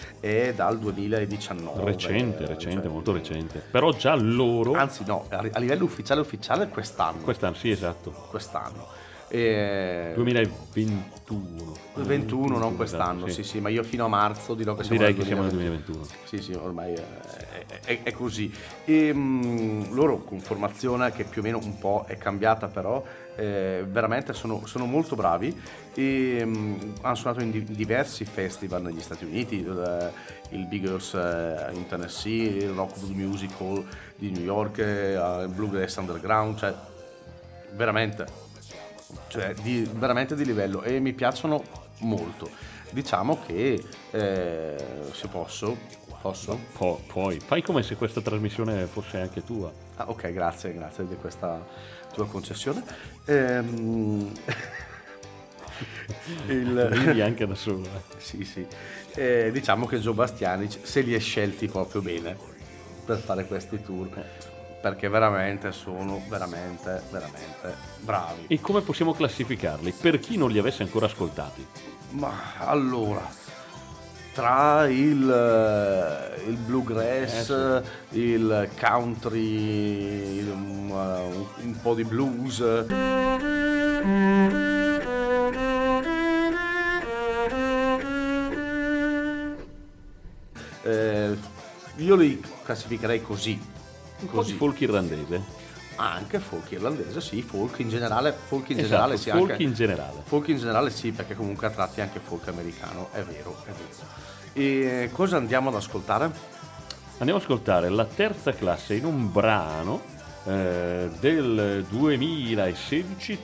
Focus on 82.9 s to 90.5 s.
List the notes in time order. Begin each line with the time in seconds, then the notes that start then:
82.90 C4
83.40 D4
84.03 G3
84.50 D4
85.04 B3
85.54 C4
86.03 E4
86.52 F4
87.02 A#3
87.50 C4
88.02 C#4
88.54 D4